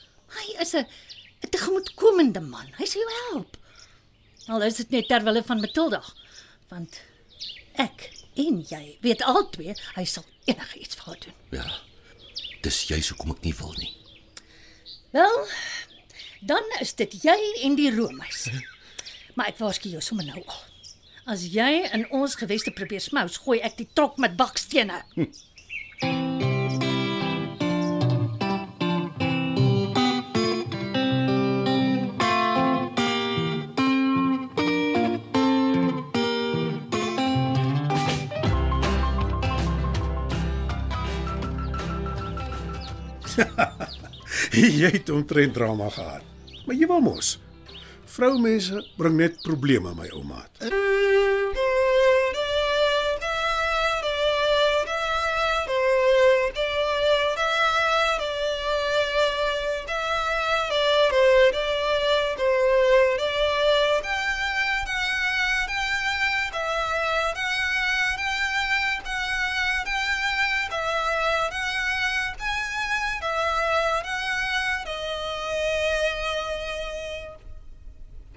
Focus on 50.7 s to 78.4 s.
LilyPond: \new Staff \with { instrumentName = "violin" } { \time 4/4 \tempo 4 = 72 g'4 c''4 d''4 e''4 | d''4 e''4 c''4 d''4 | e''4 d''2 e''4 | d''8 c''8 d''4 c''4 d''4 |
g''4 fis''4 g''4 e''4 | fis''4 g''4 fis''4 g''4 | e''4 fis''4 gis''4 e''4 | fis''4 dis''2. | }